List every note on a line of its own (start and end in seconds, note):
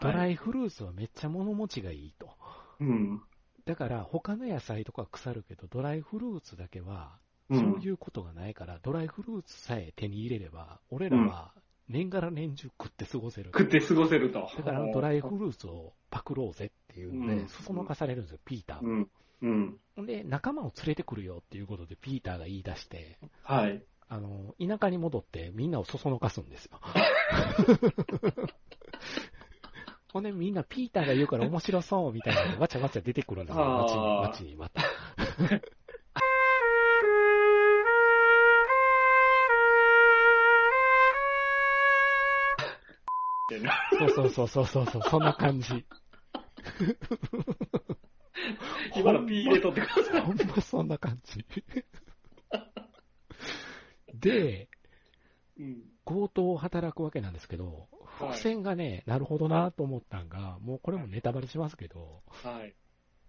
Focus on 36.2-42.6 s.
36.20 36.61 C5
36.61 37.02 A#4
37.02 37.84 G#4
37.84 38.66 A#4
38.67 39.48 C5
39.48 40.71 A#4
40.71 41.12 C5
41.12 42.56 C#5